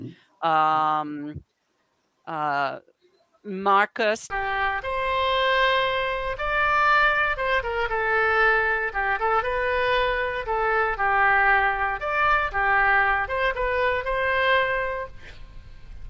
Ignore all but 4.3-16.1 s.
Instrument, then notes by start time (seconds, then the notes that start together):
oboe
4.30 G4
4.82 C5
6.38 D5
7.37 C5
7.63 A#4
7.89 A4
8.93 G4
9.19 A4
9.43 B4
10.46 A4
10.97 G4
12.00 D5
12.51 G4
13.28 C5
13.55 B4
14.04 C5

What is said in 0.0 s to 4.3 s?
Um, euh, Marcus